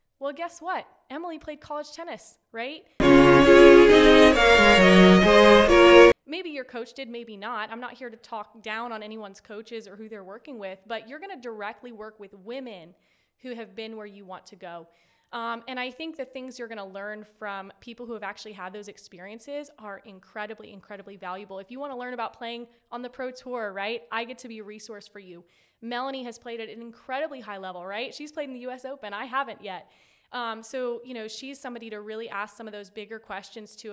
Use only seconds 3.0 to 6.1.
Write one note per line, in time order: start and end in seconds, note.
3.00 3.44 C#3
3.00 3.45 C#4
3.00 3.45 F4
3.00 3.89 C#5
3.44 3.88 C#4
3.44 3.88 F4
3.44 4.31 G#4
3.88 4.36 C4
3.88 4.33 D#4
3.88 4.33 D#5
4.31 4.57 A#3
4.31 5.22 A#4
4.31 5.20 C#5
4.31 4.80 F5
4.57 4.77 G#3
4.77 5.22 F#3
4.77 5.68 D#5
5.22 5.65 G#3
5.22 5.66 G#4
5.22 5.69 C5
5.65 6.10 A#3
5.65 6.12 F4
5.65 6.12 A#4
5.65 6.12 C#5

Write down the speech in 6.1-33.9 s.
Maybe your coach did, maybe not. I'm not here to talk down on anyone's coaches or who they're working with, but you're going to directly work with women who have been where you want to go. Um, and I think the things you're going to learn from people who have actually had those experiences are incredibly, incredibly valuable. If you want to learn about playing on the pro tour, right, I get to be a resource for you. Melanie has played at an incredibly high level, right? She's played in the US Open. I haven't yet. Um, so, you know, she's somebody to really ask some of those bigger questions to